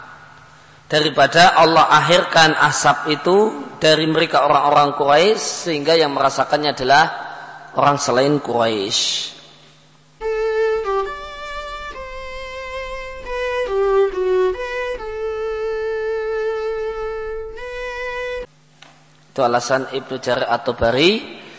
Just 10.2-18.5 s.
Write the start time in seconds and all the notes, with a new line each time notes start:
10.20 A4
10.84 G4
11.05 D5
11.94 C5
13.25 B4
13.67 G4
14.12 F#4
14.54 B4
14.97 A4
17.57 B4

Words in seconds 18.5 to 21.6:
Itu alasan Ibnu Jarir atau Bari